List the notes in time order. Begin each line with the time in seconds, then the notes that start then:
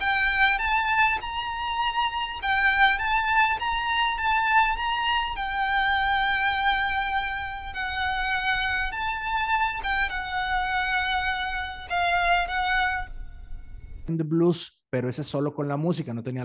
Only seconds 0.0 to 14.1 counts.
0.00 G5
0.58 A5
1.21 A#5
2.42 G5
2.98 A5
3.59 A#5
4.17 A5
4.76 A#5
5.35 G5
7.73 F#5
8.91 A5
9.83 G5
10.09 F#5
11.89 F5
12.47 F#5